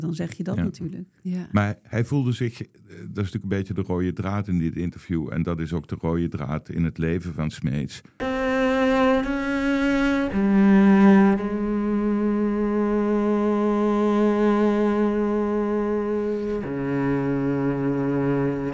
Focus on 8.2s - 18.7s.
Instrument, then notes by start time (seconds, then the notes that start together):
cello
8.20 C4
9.24 C#4
10.32 G3
11.37 G#3
16.64 C#3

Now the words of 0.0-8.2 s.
dan zeg je dat Ja. natuurlijk. ja. Maar hij voelde zich, eh, dat is natuurlijk een beetje de rode draad in dit interview. En dat is ook de rode draad in het leven van Smeets.